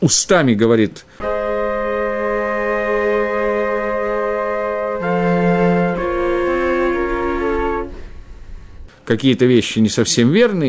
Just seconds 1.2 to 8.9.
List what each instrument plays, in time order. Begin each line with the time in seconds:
1.20 cello G#3, viola G#4, flute C5, trumpet D#5
5.00 cello F3, viola A4, trumpet F5
5.96 cello A#3, viola F4, trumpet C#5
6.46 cello C4
6.93 cello C#4, flute A#4
7.39 flute A4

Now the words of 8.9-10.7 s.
какие-то вещи не совсем верные,